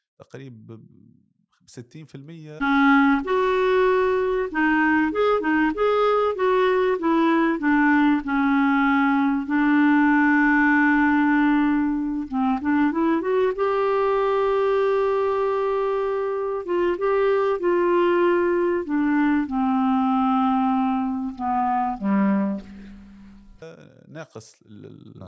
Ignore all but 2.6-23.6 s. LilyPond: \new Staff \with { instrumentName = "clarinet" } { \time 4/4 \tempo 4 = 96 cis'4 fis'2 dis'4 | gis'8 dis'8 gis'4 fis'4 e'4 | d'4 cis'2 d'4~ | d'2.~ d'8 c'8 |
d'8 e'8 fis'8 g'2~ g'8~ | g'2~ g'8 f'8 g'4 | f'2 d'4 c'4~ | c'2 b4 g4 | }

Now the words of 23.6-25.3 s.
ناقص نعم.